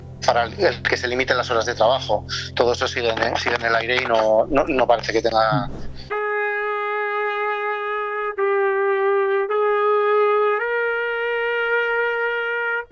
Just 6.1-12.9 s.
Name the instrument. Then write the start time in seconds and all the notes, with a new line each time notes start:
trumpet
6.10 G#4
8.36 G4
9.48 G#4
10.59 A#4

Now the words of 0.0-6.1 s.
para el que se limiten las horas de trabajo. Todo eso sigue en, el aire y no, no, parece que tenga,